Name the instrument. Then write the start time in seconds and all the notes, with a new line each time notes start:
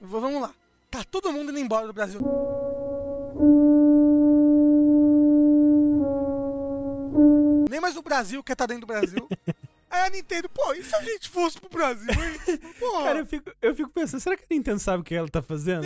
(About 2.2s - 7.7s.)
tuba
2.20 C#4
3.39 D4
5.97 C#4
7.14 D4